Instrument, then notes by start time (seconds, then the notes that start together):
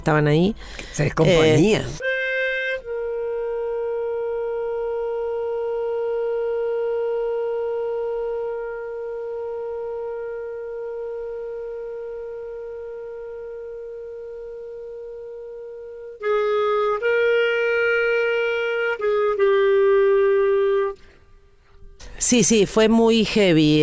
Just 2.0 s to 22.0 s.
clarinet
2.00 C5
2.79 A#4
16.20 G#4
17.00 A#4
18.99 G#4
19.37 G4